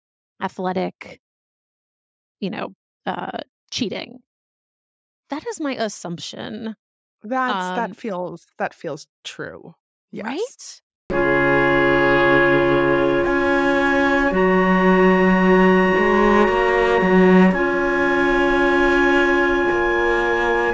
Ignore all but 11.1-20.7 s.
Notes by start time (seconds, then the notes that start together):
11.10 C#3 F4 G#4 C#5
13.25 C#4 C#5 G#5
14.30 F#3 F#4 A#5
15.97 G#3
16.47 A#3
17.01 F#3
17.51 C#4 F4 G#5
19.70 A#3